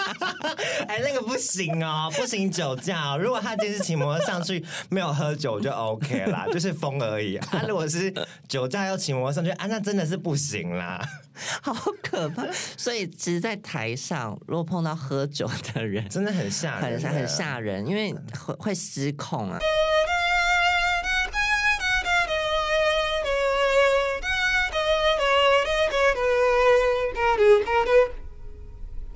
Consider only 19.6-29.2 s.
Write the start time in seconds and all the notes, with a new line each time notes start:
19.60 D#5
20.06 F5
21.03 F#5
21.33 G#5
21.79 F#5
22.04 F5
22.27 D#5
23.24 C#5
24.22 F#5
24.72 D#5
25.19 C#5
25.65 D#5
25.91 C#5
26.14 B4
27.15 A#4
27.38 G#4
27.66 A#4
27.85 B4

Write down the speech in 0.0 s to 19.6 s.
哎，那个不行行哦， 不行酒驾、如果他今天是骑摩托上去没有喝酒就 OK 啦，就是疯而已。他，如果是酒驾要骑摩托上去啊，那真的是不行啦。好可怕！所以其实，在台上如果碰到喝酒的人，真的很吓人，很很吓人，因为会会失控啊。